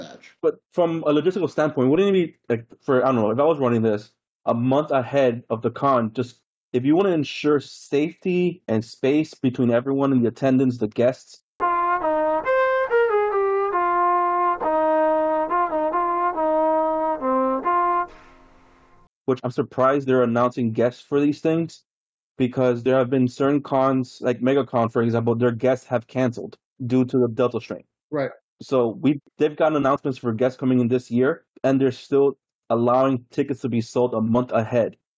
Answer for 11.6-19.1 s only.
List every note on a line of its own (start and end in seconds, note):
11.60 12.00 F4
12.00 12.44 D#4
12.44 12.88 C5
12.90 13.10 A#4
13.10 13.31 G#4
13.31 13.72 G4
13.72 14.58 F4
14.63 15.49 D#4
15.49 15.70 F4
15.70 15.92 D#4
15.92 16.34 F4
16.34 17.19 D#4
17.19 17.63 C4
17.64 18.07 F4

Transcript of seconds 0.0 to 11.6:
badge. but from a logistical standpoint, wouldn't it be like for I don't know if I was running this a month ahead of the con, just if you want to ensure safety and space between everyone in the attendance, the guests,